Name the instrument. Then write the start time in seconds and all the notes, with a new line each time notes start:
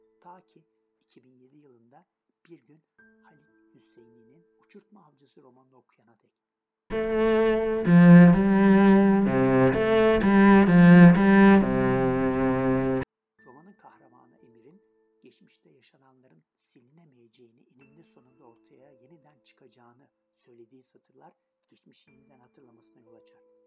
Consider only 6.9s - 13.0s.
cello
6.90 A3
7.86 F3
8.33 G3
9.26 C3
9.73 A3
10.22 G3
10.67 F3
11.15 G3
11.61 C3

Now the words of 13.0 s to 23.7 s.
Romanın kahramanı Emir'in geçmişte yaşananların silinemeyeceğini, eninde sonunda ortaya yeniden çıkacağını söylediği satırlar geçmişi yeniden hatırlamasına yol açar